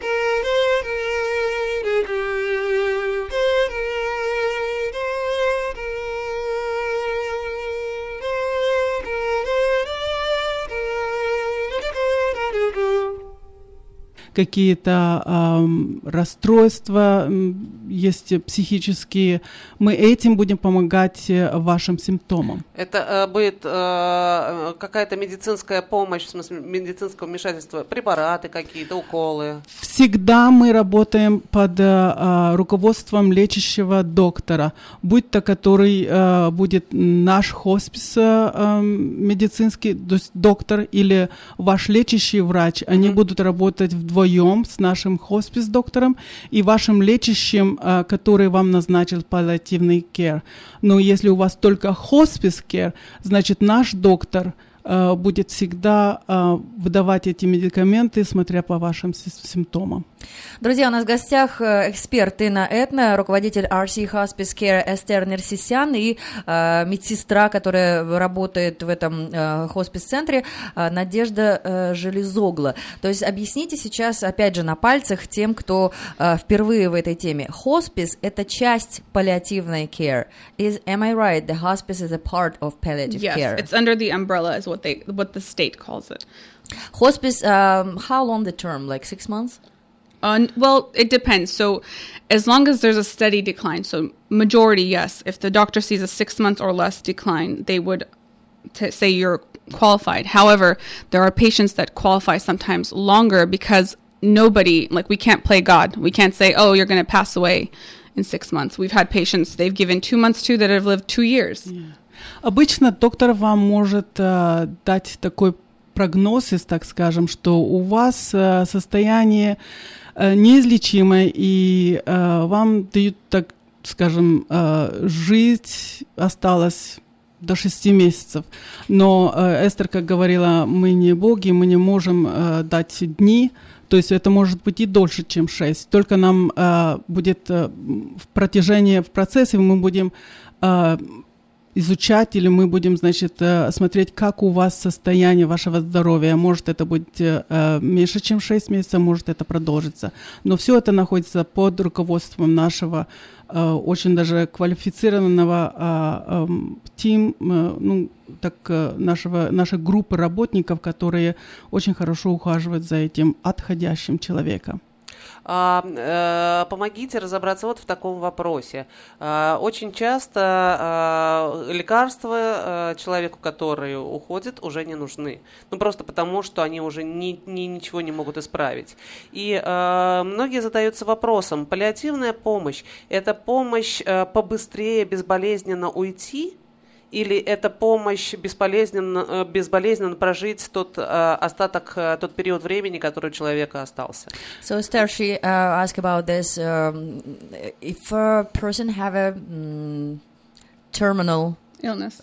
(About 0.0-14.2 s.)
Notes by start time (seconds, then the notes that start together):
0.01 A#4
0.42 C5
0.82 A#4
1.83 G#4
2.06 G4
3.30 C5
3.69 A#4
4.92 C5
5.74 A#4
8.20 C5
9.04 A#4
9.44 C5
9.85 D5
10.68 A#4
11.70 C5
11.81 D5
11.94 C5
12.34 A#4
12.52 G#4
12.74 G4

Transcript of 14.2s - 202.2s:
какие-то эм, расстройства м, есть э, психические. Мы этим будем помогать э, вашим симптомам. Это э, будет э, какая-то медицинская помощь, в смысле медицинского вмешательства, препараты какие-то, уколы. Всегда мы работаем под э, э, руководством лечащего доктора, будь то который э, будет наш хоспис э, эм, медицинский то есть доктор или ваш лечащий врач. Они будут работать вдвоем с нашим хоспис-доктором и вашим лечащим, э, который вам назначил паллиативный care. Но если у вас только хоспис-care, значит наш доктор будет всегда э, выдавать эти медикаменты, смотря по вашим симптомам. Друзья, у нас в гостях э, эксперт Инна Этна, руководитель RC Hospice Care Эстер Нерсисян и э, медсестра, которая работает в этом э, хоспис-центре, э, Надежда э, Железогла. То есть объясните сейчас, опять же, на пальцах тем, кто э, впервые в этой теме. Хоспис– это часть паллиативной care. Is, am I right? The hospice is a part of palliative Yes, care. it's under the umbrella, is what they what the state calls it. Hospice, um, how long the term? Like six months? Uh, well, it depends. So, as long as there's a steady decline, so majority, yes. If the doctor sees a six months or less decline, they would t- say you're qualified. However, there are patients that qualify sometimes longer because nobody, like, we can't play God. We can't say, oh, you're going to pass away in six months. We've had patients they've given two months to that have lived two years. Обычно доктор вам может э, дать такой прогноз, если так скажем, что у вас э, состояние э, неизлечимое, и э, вам дают, так скажем, э, жить осталось до шести месяцев. Но э, Эстер, как говорила, мы не боги, мы не можем э, дать дни, то есть это может быть и дольше, чем шесть. Только нам э, будет э, в протяжении, в процессе мы будем э, изучать или мы будем, значит, э, смотреть, как у вас состояние вашего здоровья. Может, это будет э, э, меньше, чем 6 месяцев, может, это продолжится. Но все это находится под руководством нашего очень даже квалифицированного э, эм, тим, ну, так, нашего, нашей группы работников, которые очень хорошо ухаживают за этим отходящим человеком. А, э, помогите разобраться вот в таком вопросе. А, очень часто а, лекарства э, человеку, который уходит, уже не нужны. Ну, просто потому, что они уже ни, ни, ничего не могут исправить. И многие задаются вопросом, паллиативная помощь– это помощь э, побыстрее, безболезненно уйти– или это помощь бесполезненно, э, безболезненно прожить тот э, остаток, э, тот период времени, который у человека остался? So Esther, she uh, asked about this. Um, if a person have a mm, terminal Illness.